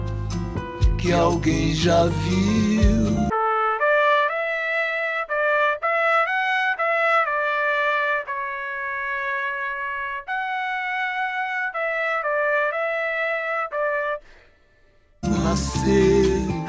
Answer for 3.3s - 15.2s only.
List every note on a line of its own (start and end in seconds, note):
3.30 3.79 A4
3.79 4.29 D5
4.29 5.28 E5
5.28 5.78 D5
5.82 6.26 E5
6.26 6.76 F#5
6.78 7.25 E5
7.25 8.24 D5
8.26 10.24 C#5
10.27 11.73 F#5
11.73 12.23 E5
12.23 12.72 D5
12.72 13.71 E5
13.71 14.21 D5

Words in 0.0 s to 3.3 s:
que alguém já viu